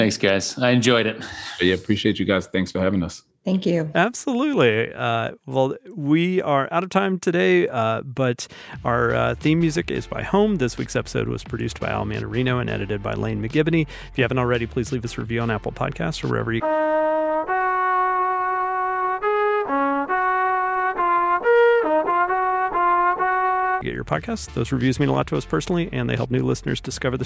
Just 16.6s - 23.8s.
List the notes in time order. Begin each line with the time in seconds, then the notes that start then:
16.61 D#4
17.47 F#4
19.21 G#4
19.68 C#4
20.08 F#4
20.97 F4
21.43 A#4
21.83 D#4
22.06 F4
22.28 F#4
22.73 F4
23.18 F#4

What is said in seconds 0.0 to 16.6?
Thanks, guys. I enjoyed it. Yeah, appreciate you guys. Thanks for having us. Thank you. Absolutely. Uh, well, we are out of time today, uh, but our uh, theme music is by Home. This week's episode was produced by Al Manarino and edited by Lane McGibney. If you haven't already, please leave us a review on Apple Podcasts or wherever you